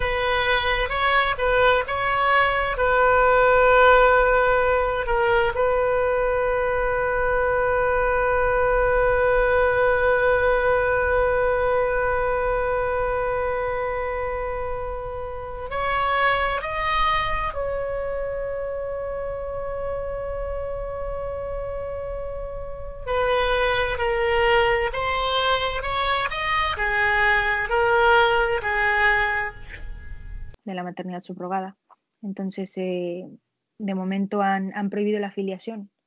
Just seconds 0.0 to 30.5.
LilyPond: \new Staff \with { instrumentName = "oboe" } { \time 4/4 \tempo 4 = 65 b'4 cis''8 b'8 cis''4 b'4~ | b'4. ais'8 b'2~ | b'1~ | b'1~ |
b'4 cis''4 dis''4 cis''4~ | cis''1~ | cis''4 b'4 ais'4 c''4 | cis''8 dis''8 gis'4 ais'4 gis'4 | }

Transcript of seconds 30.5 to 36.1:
de la maternidad subrogada. Entonces, eh, de momento han, han, prohibido la afiliación